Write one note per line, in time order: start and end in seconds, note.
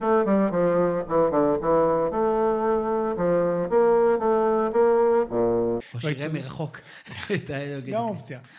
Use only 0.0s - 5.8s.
0.00 0.25 A3
0.25 0.50 G3
0.50 1.03 F3
1.08 1.31 E3
1.31 1.57 D3
1.61 2.11 E3
2.11 3.16 A3
3.16 3.69 F3
3.69 4.18 A#3
4.18 4.71 A3
4.72 5.25 A#3
5.29 5.80 A#2